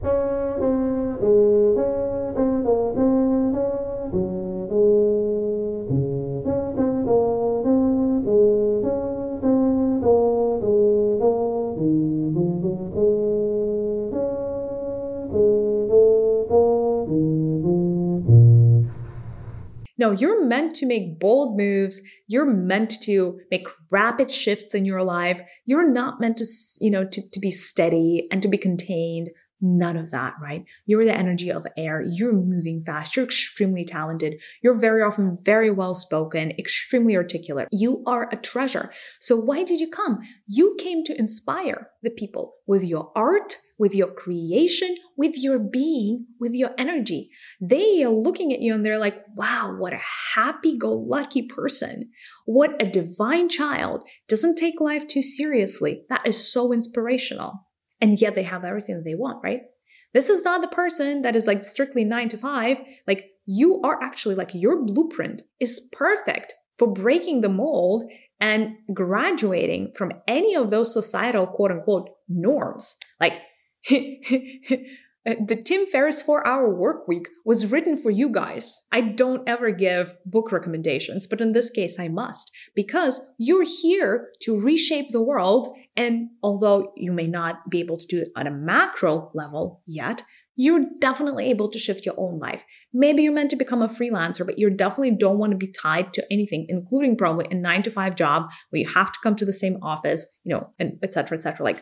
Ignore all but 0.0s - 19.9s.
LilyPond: \new Staff \with { instrumentName = "tuba" } { \time 4/4 \tempo 4 = 102 cis'4 c'4 gis4 cis'4 | c'8 ais8 c'4 cis'4 fis4 | gis2 cis4 cis'8 c'8 | ais4 c'4 gis4 cis'4 |
c'4 ais4 gis4 ais4 | dis4 f8 fis8 gis2 | cis'2 gis4 a4 | ais4 dis4 f4 ais,4 | }